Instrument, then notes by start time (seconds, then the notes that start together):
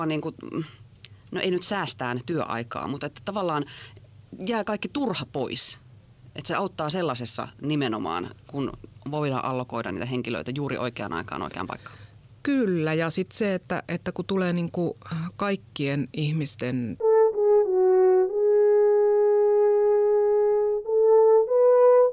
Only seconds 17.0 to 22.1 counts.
horn
17.00 A4
17.33 G#4
17.65 F#4
18.29 G#4
20.85 A4
21.47 B4